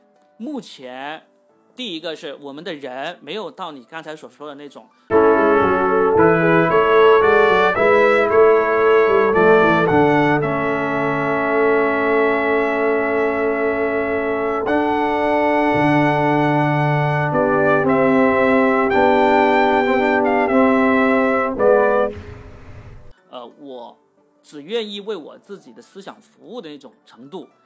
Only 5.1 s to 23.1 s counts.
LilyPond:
<<
  \new Staff \with { instrumentName = "trumpet" } { \time 4/4 \tempo 4 = 113 a'2 b'4 cis''4 | d''4 e''4 cis''2 | d''4 fis''4 e''2~ | e''1~ |
e''2 fis''2~ | fis''2. d''4 | e''2 g''2~ | g''8 f''8 e''2 d''4 | }
  \new Staff \with { instrumentName = "horn" } { \time 4/4 e'4 fis'8 a'4 gis'8 a'4~ | a'4 b'4 a'2~ | a'1~ | a'1~ |
a'1~ | a'2. g'4~ | g'1~ | g'2. b'4 | }
  \new Staff \with { instrumentName = "trombone" } { \time 4/4 cis'2 e'2 | fis'4 e'2. | a4 d'4 cis'2~ | cis'1~ |
cis'2 d'2~ | d'1 | c'2 d'4.~ d'16 c'16 | d'4 c'2 b4 | }
  \new Staff \with { instrumentName = "tuba" } { \time 4/4 a8 gis8 fis4 e4 a4 | gis8 fis8 gis4 a4. g8 | f8 e8 d4 a2~ | a1~ |
a2 d'2 | d2. b4 | c'2 b2~ | b4 c'2 gis4 | }
>>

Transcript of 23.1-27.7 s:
呃，我只愿意为我自己的思想服务的那种程度，